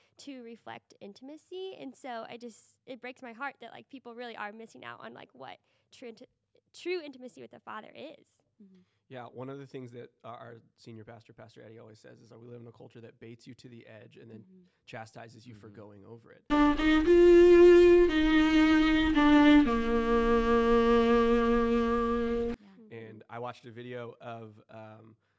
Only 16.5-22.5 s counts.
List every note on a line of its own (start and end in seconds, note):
16.50 16.76 D4
16.78 17.05 D#4
17.05 18.08 F4
18.08 19.14 D#4
19.15 19.65 D4
19.65 22.54 A#3